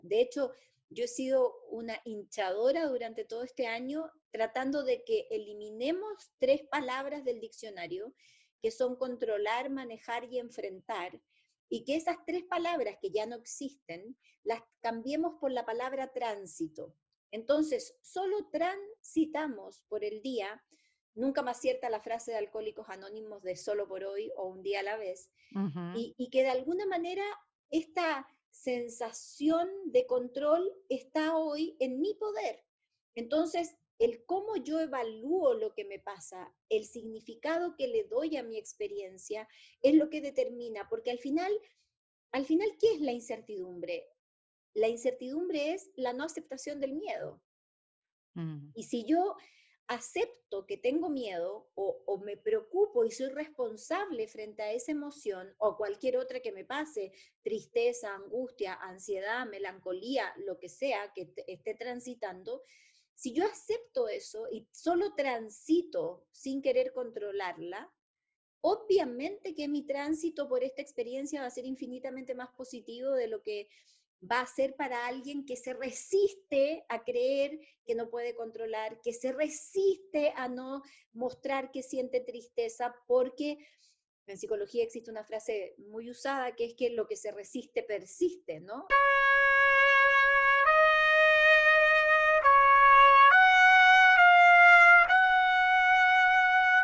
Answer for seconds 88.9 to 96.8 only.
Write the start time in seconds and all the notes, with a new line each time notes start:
88.90 C#5
90.64 D#5
92.43 C#5
93.30 F#5
94.17 F5
95.08 F#5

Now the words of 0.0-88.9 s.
De hecho, yo he sido una hinchadora durante todo este año tratando de que eliminemos tres palabras del diccionario, que son controlar, manejar y enfrentar, y que esas tres palabras que ya no existen, las cambiemos por la palabra tránsito. Entonces, solo transitamos por el día, nunca más cierta la frase de Alcohólicos Anónimos de solo por hoy o un día a la vez, y, y que de alguna manera esta sensación de control está hoy en mi poder. Entonces, el cómo yo evalúo lo que me pasa, el significado que le doy a mi experiencia, es lo que determina, porque al final, al final, ¿qué es la incertidumbre? La incertidumbre es la no aceptación del miedo. Y si yo acepto que tengo miedo o, me preocupo y soy responsable frente a esa emoción o cualquier otra que me pase, tristeza, angustia, ansiedad, melancolía, lo que sea que esté transitando, si yo acepto eso y solo transito sin querer controlarla, obviamente que mi tránsito por esta experiencia va a ser infinitamente más positivo de lo que va a ser para alguien que se resiste a creer que no puede controlar, que se resiste a no mostrar que siente tristeza, porque en psicología existe una frase muy usada que es que lo que se resiste persiste, ¿no?